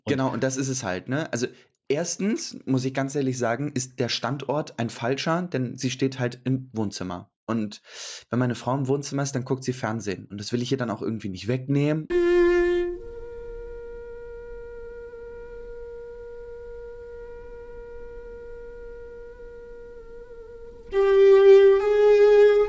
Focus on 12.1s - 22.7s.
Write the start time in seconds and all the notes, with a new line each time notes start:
12.10 F4
12.95 A#4
20.92 G4
21.80 G#4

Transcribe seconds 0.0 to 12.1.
Und genau, und das ist es halt, ne? Also erstens, muss ich ganz ehrlich sagen, ist der Standort ein falscher, denn sie steht halt im Wohnzimmer. Und wenn meine Frau im Wohnzimmer ist, dann guckt sie Fernsehen. Und das will ich ihr dann auch irgendwie nicht wegnehmen.